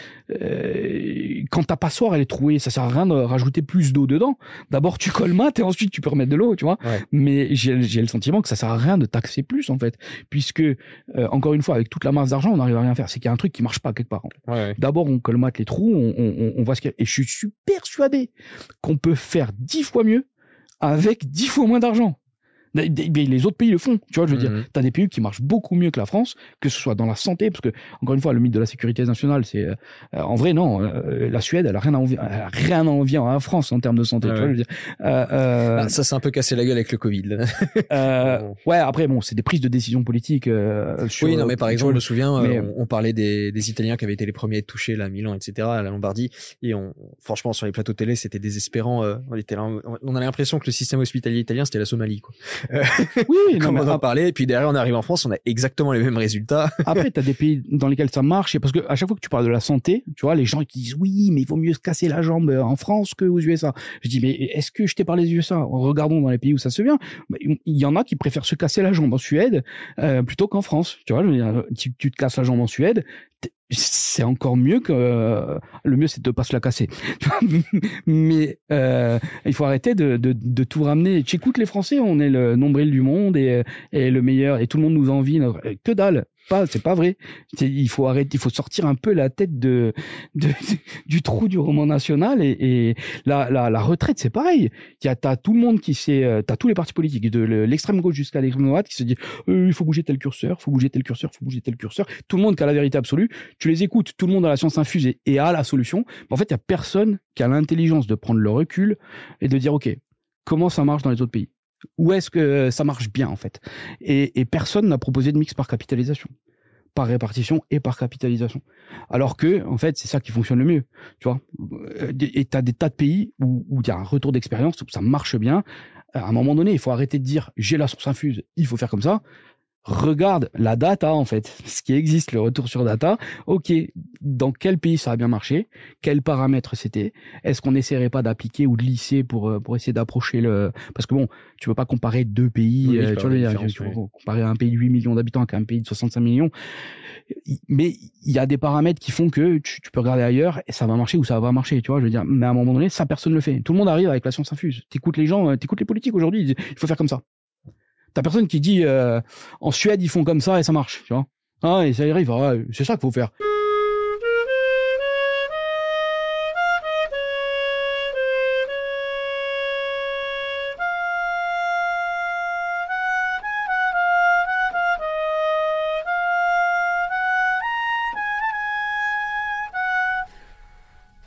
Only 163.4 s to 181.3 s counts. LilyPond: \new Staff \with { instrumentName = "clarinet" } { \time 4/4 \tempo 4 = 114 gis'4. ais'8 c''4 cis''4 | dis''2 f''8 dis''8 cis''4~ | cis''4 c''4 cis''2~ | cis''2 f''2~ |
f''2 fis''4 gis''8 fis''8 | f''4 fis''8 f''8 dis''2 | f''2 fis''4 ais''4 | gis''8 a''16 gis''2~ gis''16 fis''4 | }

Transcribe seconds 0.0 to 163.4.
euh, quand ta passoire elle est trouée, ça sert à rien de rajouter plus d'eau dedans. D'abord tu colmates et ensuite tu peux remettre de l'eau, tu vois. Mais j'ai j'ai le sentiment que ça sert à rien de taxer plus en fait, puisque euh, encore une fois avec toute la masse d'argent on n'arrive à rien faire. C'est qu'il y a un truc qui marche pas quelque part. D'abord on colmate les trous, on, on, on voit ce qu'il y a. Et je suis persuadé qu'on peut faire dix fois mieux avec dix fois moins d'argent. Les autres pays le font, tu vois, je veux dire, mhm. tu as des pays qui marchent beaucoup mieux que la France, que ce soit dans la santé, parce que encore une fois, le mythe de la sécurité nationale, c'est euh, en vrai non, euh, la Suède, elle a rien à envier, elle a rien à envier à la France en termes de santé, tu vois, je veux dire. Euh, ah, ça s'est un peu cassé la gueule avec le Covid. ouais, après bon, c'est des prises de décision politiques. oui, non, mais par exemple, je me souviens, on, parlait des, des, Italiens qui avaient été les premiers à être touchés, là, Milan, etc., à la Lombardie, et on, franchement, sur les plateaux télé, c'était désespérant. on, était on a l'impression que le système hospitalier italien, c'était la Somalie, quoi. Oui, non, on en parlait. Et puis derrière, on arrive en France, on a exactement les mêmes résultats. Après, tu as des pays dans lesquels ça marche. Et parce que à chaque fois que tu parles de la santé, tu vois, les gens qui disent oui, mais il vaut mieux se casser la jambe en France que aux USA. Je dis mais est-ce que je t'ai parlé des USA Regardons dans les pays où ça se vient. Il y en a qui préfèrent se casser la jambe en Suède euh, plutôt qu'en France. Tu vois, tu, tu te casses la jambe en Suède, c'est encore mieux que euh, le mieux c'est de pas se la casser. Mais euh, il faut arrêter de, de, de tout ramener. Tu écoutes les français on est le nombril du monde et, et le meilleur et tout le monde nous envie. Que dalle pas, c'est pas vrai. Il faut arrêter, il faut sortir un peu la tête de, du trou du roman national et, et la, retraite, c'est pareil. Il y a t'as tout le monde qui sait, euh, t'as tous les partis politiques de l'extrême gauche jusqu'à l'extrême droite qui se dit euh, il faut bouger tel curseur, faut bouger tel curseur, faut bouger tel curseur. Tout le monde qui a la vérité absolue. Tu les écoutes, tout le monde a la science infusée et a la solution. en fait, il y a personne qui a l'intelligence de prendre le recul et de dire ok, comment ça marche dans les autres pays? Où est-ce que ça marche bien en fait et, personne n'a proposé de mix par capitalisation par répartition et par capitalisation. Alors que, en fait, c'est ça qui fonctionne le mieux, tu vois. Et t'as des tas de pays où il y a un retour d'expérience, où ça marche bien. À un moment donné, il faut arrêter de dire j'ai la source infuse, il faut faire comme ça regarde la data en fait, ce qui existe, le retour sur data. Ok, dans quel pays ça a bien marché? Quels paramètres c'était? Est-ce qu'on n'essaierait pas d'appliquer ou de lisser pour euh, pour essayer d'approcher le Parce que bon, tu peux pas comparer deux pays. Euh, tu, vois, comparer un pays de 8 millions d'habitants avec un pays de 65 millions. Mais il y a des paramètres qui font que tu, peux regarder ailleurs et ça va marcher ou ça va pas marcher. Tu vois, je veux dire. Mais à un moment donné, ça personne le fait. Tout le monde arrive avec la science infuse. T'écoutes les gens, euh, t'écoutes les politiques aujourd'hui. Il faut faire comme ça. T'as personne qui dit euh, en Suède ils font comme ça et ça marche, tu vois. Ah, et ça arrive, ah, c'est ça qu'il faut faire.